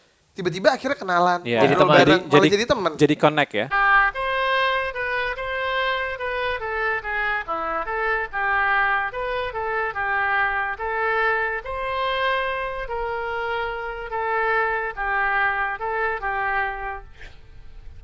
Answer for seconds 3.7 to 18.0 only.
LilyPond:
\new Staff \with { instrumentName = "oboe" } { \time 4/4 \tempo 4 = 144 g'4 c''2 b'4 | c''2 b'4 a'4 | gis'4 e'4 a'4 g'4~ | g'4 b'4 a'4 g'4~ |
g'4 a'2 c''4~ | c''2 ais'2~ | ais'4 a'2 g'4~ | g'4 a'4 g'2 | }